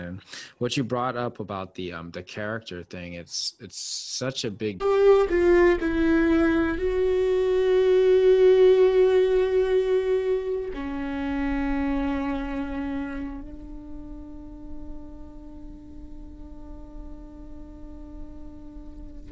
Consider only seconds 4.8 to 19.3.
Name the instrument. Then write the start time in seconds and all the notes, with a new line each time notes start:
viola
4.80 G4
5.29 F4
5.80 E4
6.78 F#4
10.73 C#4
13.41 D4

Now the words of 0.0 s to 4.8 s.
And what you brought up about the um, the character thing, it's it's such a big